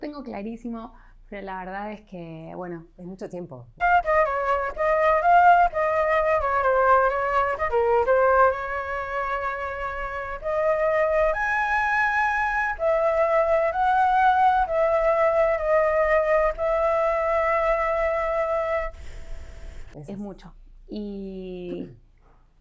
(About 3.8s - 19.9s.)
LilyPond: \new Staff \with { instrumentName = "flute" } { \time 4/4 \tempo 4 = 127 f''8 dis''8 cis''4 dis''4 f''4 | dis''4. cis''8 c''4 cis''4 | dis''16 ais'8. c''4 cis''2~ | cis''2 dis''2 |
gis''2. e''4~ | e''4 fis''2 e''4~ | e''4 dis''2 e''4~ | e''1 | }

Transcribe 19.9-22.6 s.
Es mucho. Y